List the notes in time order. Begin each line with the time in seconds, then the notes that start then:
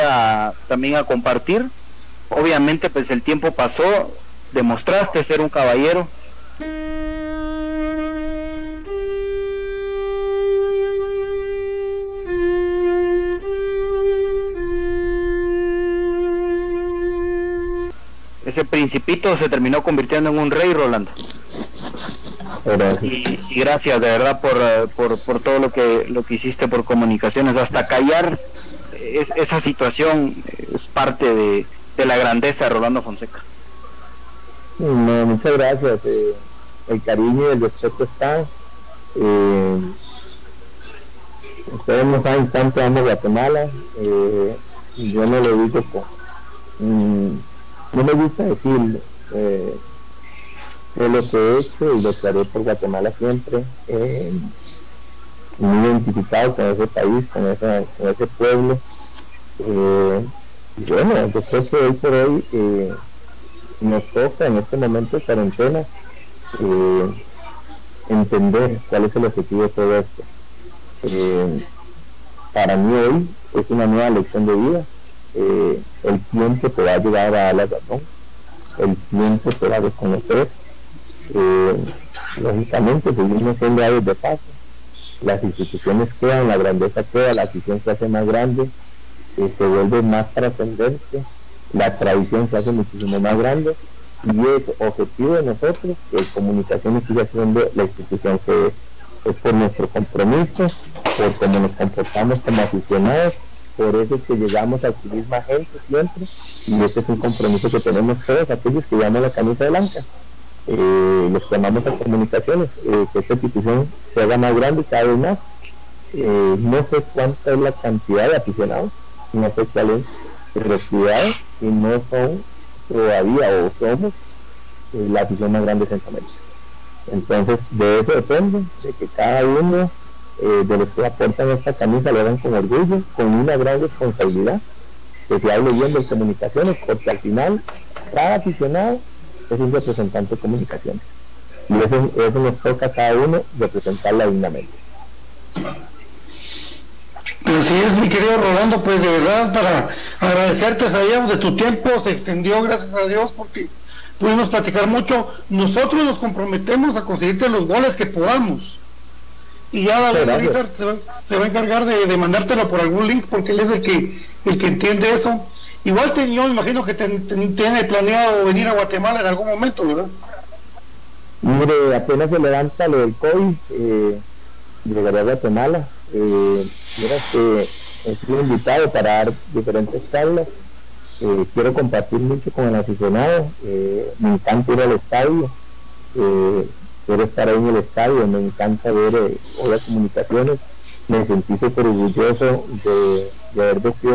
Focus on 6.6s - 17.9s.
6.60 D#4
8.85 G4
12.26 F4
13.41 G4
14.53 F4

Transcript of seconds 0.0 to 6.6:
a también a compartir. Obviamente pues el tiempo pasó, demostraste ser un caballero.